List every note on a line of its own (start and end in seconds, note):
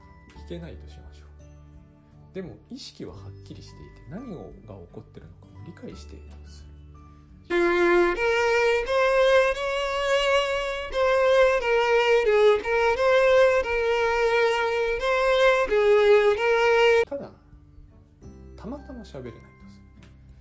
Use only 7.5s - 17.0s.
7.50 8.15 F4
8.15 8.84 A#4
8.86 9.54 C5
9.54 10.91 C#5
10.92 11.60 C5
11.60 12.25 A#4
12.25 12.59 G#4
12.63 12.96 A#4
12.96 13.62 C5
13.62 14.99 A#4
14.99 15.67 C5
15.68 16.36 G#4
16.36 17.04 A#4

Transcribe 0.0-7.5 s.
聞けないとしましょう。でも意識ははっきりしていて何が起こってるのかも理解しているとする。